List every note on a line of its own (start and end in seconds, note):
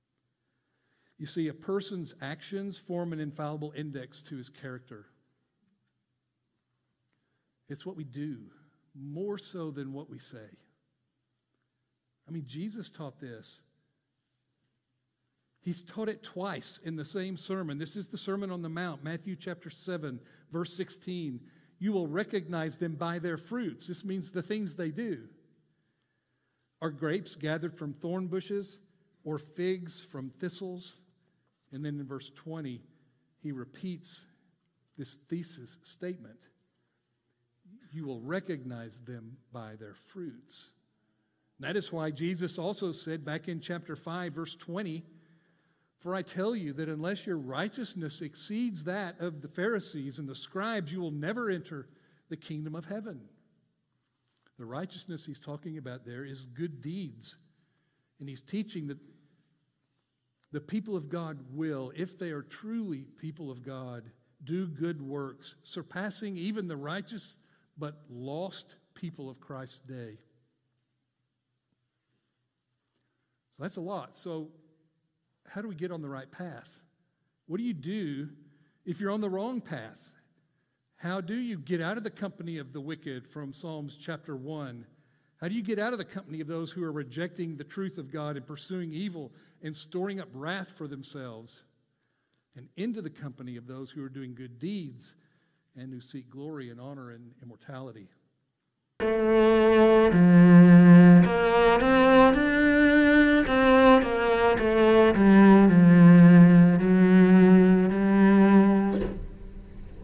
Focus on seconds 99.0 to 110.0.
99.00 100.11 A3
100.12 101.23 F3
101.24 101.80 A#3
101.80 102.34 C4
102.34 103.45 D4
103.46 104.02 C4
104.02 104.57 A#3
104.58 105.14 A3
105.15 105.68 G3
105.68 106.79 F3
106.79 107.89 F#3
107.89 109.01 G3